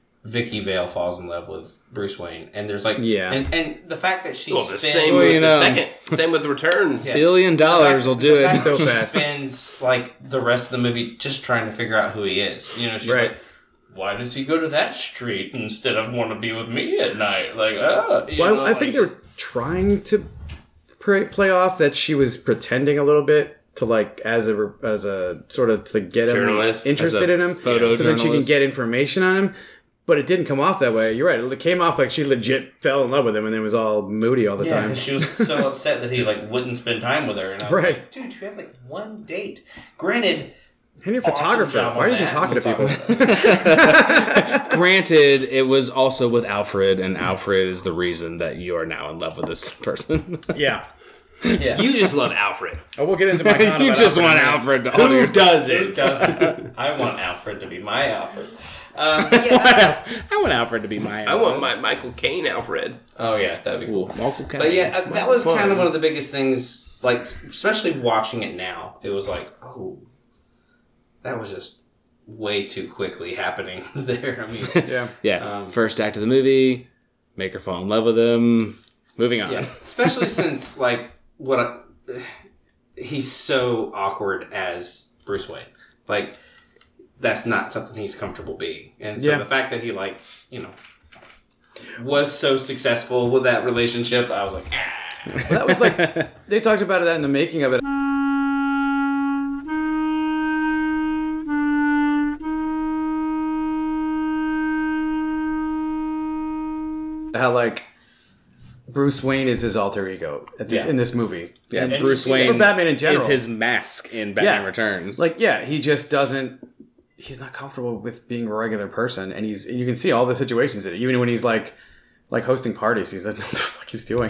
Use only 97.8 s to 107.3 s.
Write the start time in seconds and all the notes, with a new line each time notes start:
97.80 C#4
99.65 D#4
101.45 D4
102.40 D#4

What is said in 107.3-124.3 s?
How like Bruce Wayne is his alter ego at this, Yeah. in this movie. Yeah, And Bruce Wayne Batman in general. is his mask in Batman Yeah. Returns. Like, yeah, he just doesn't. He's not comfortable with being a regular person, and he's you can see all the situations in it. Even when he's like, like hosting parties, he's like, what the fuck he's doing?